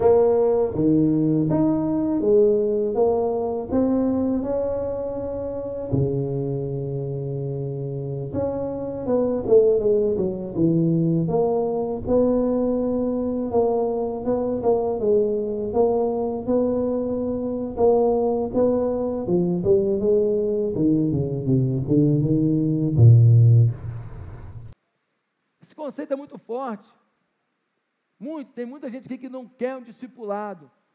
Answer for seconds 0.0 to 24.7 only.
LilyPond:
\new Staff \with { instrumentName = "tuba" } { \time 4/4 \tempo 4 = 81 ais4 dis4 dis'4 gis4 | ais4 c'4 cis'2 | cis2.~ cis16 cis'8.~ | cis'16 b8 a8 gis8 fis8 e4 ais8.~ |
ais16 b2 ais4 b8 ais16~ | ais16 gis4 ais4 b4.~ b16 | ais4 b4 f8 g8 gis4 | dis8 cis8 c8 d8 dis4 ais,4 | }